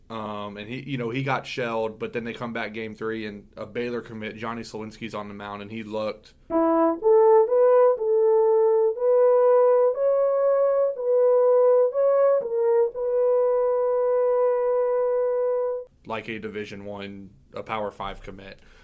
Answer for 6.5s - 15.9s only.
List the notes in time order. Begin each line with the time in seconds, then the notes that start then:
6.50 E4
7.01 A4
7.47 B4
7.97 A4
8.95 B4
9.94 C#5
10.96 B4
11.91 C#5
12.41 A#4
12.94 B4